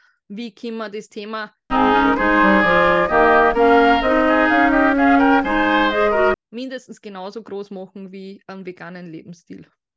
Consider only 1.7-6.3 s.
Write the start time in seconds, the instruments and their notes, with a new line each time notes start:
1.70 bassoon G#2, clarinet C4, oboe D#4, flute G#4
1.93 clarinet C#4
2.04 flute A#4
2.15 bassoon G#3, clarinet D#4, oboe G#4, flute C5
2.42 bassoon G3
2.61 bassoon F3, clarinet F4, flute D5
3.07 bassoon D#3, clarinet A#3, oboe G4, flute D#5
3.53 bassoon A#3, clarinet C#4, oboe A#4, flute F5
4.01 bassoon C4, clarinet D#4, flute D#5
4.28 oboe G#4
4.49 bassoon C#4, flute F5
4.69 oboe G4, flute D#5
4.94 clarinet C#4, oboe G#4, flute F5
5.18 oboe A#4, flute G5
5.43 bassoon G#3, clarinet D#4, oboe C5, flute G#5
5.89 clarinet G#4, flute D#5
6.10 clarinet F#4, oboe A#4